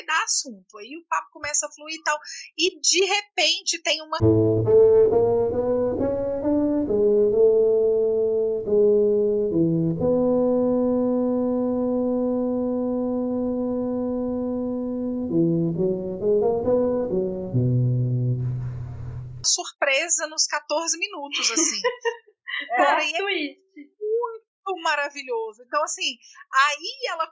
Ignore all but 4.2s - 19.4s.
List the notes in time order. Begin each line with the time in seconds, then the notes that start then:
4.20 A2
4.65 A3
5.11 A#3
5.52 B3
5.99 C#4
6.42 D4
6.87 G#3
7.31 A3
8.65 G#3
9.51 E3
9.99 B3
15.29 E3
15.76 F#3
16.20 G#3
16.41 A#3
16.64 B3
17.10 F#3
17.52 B2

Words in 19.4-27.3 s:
surpresa nos 14 minutos, assim. é, Cara, é muito, maravilhoso. Então, assim, aí ela